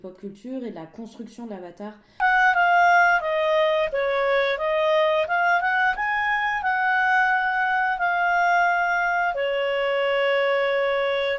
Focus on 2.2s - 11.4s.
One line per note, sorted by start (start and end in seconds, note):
2.20 2.54 F#5
2.54 3.20 F5
3.20 3.88 D#5
3.92 4.58 C#5
4.58 5.26 D#5
5.27 5.61 F5
5.61 5.95 F#5
5.95 6.62 G#5
6.62 7.98 F#5
7.98 9.34 F5
9.34 11.38 C#5